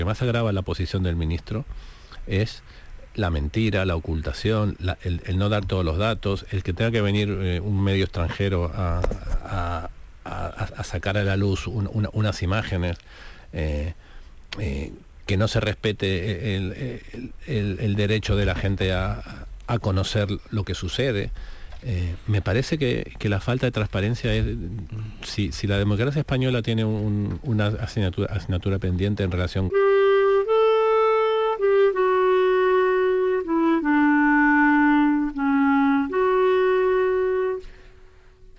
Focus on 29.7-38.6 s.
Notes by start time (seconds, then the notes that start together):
29.70 G4
30.45 A4
31.58 G4
31.93 F#4
33.44 E4
33.81 D4
35.34 C#4
36.09 F#4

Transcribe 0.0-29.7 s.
más agrava la posición del ministro es la mentira, la ocultación, el, no dar todos los datos, el que tenga que venir eh, un medio extranjero a, sacar a la luz un, una, unas imágenes, eh, eh, que no se respete el, derecho de la gente a, conocer lo que sucede. Eh, me parece que, que, la falta de transparencia es, si, si la democracia española tiene un, una asignatura, asignatura, pendiente en relación